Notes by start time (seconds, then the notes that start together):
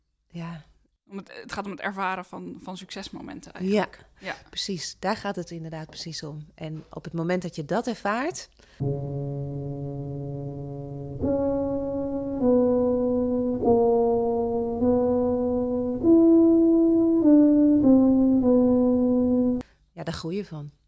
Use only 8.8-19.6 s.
8.80 C#3
11.22 C#4
12.40 B3
13.64 A#3
14.80 B3
16.03 E4
17.22 D4
17.83 C4
18.41 B3